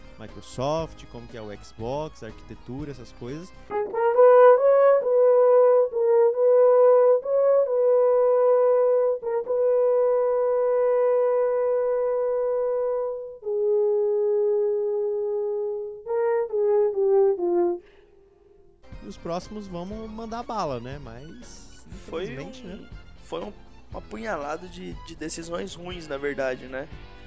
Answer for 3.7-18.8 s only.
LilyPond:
\new Staff \with { instrumentName = "horn" } { \time 4/4 \tempo 4 = 136 gis'8 ais'8 b'4 cis''4 b'4~ | b'4 ais'4 b'2 | cis''4 b'2.~ | b'8 ais'8 b'2.~ |
b'1~ | b'2 gis'2~ | gis'1 | ais'4 gis'4 g'4 f'4 | }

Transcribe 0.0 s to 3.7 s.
Microsoft, como que é o Xbox, a arquitetura, essas coisas,